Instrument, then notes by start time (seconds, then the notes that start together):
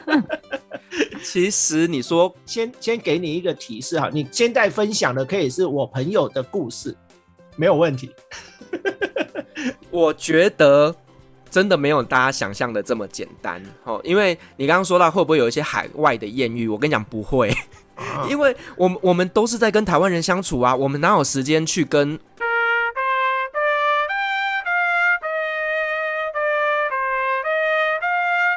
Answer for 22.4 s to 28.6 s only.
trumpet
22.40 A#4
22.95 C5
23.54 D5
24.08 G5
24.64 F5
25.22 D#5
26.33 D5
26.90 C5
27.43 D#5
28.01 F5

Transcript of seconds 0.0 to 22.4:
其实你说，先先给你一个提示哈，你现在分享的可以是我朋友的故事，没有问题。我觉得真的没有大家想象的这么简单哦，因为你刚刚说到会不会有一些海外的艳遇，我跟你讲不会，因为我们我们都是在跟台湾人相处啊，我们哪有时间去跟